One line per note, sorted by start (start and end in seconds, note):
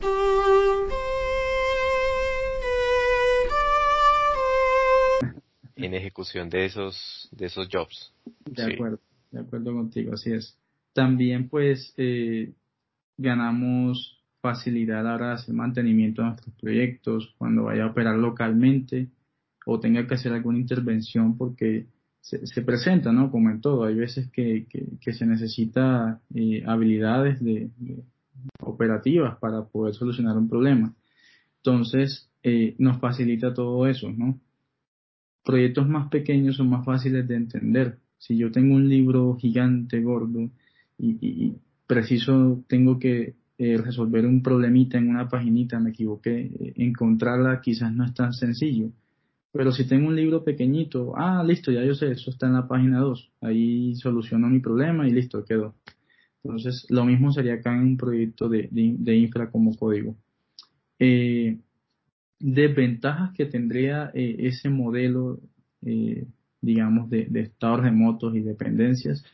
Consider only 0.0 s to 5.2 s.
0.02 0.89 G4
0.89 2.61 C5
2.61 3.48 B4
3.49 4.34 D5
4.34 5.21 C5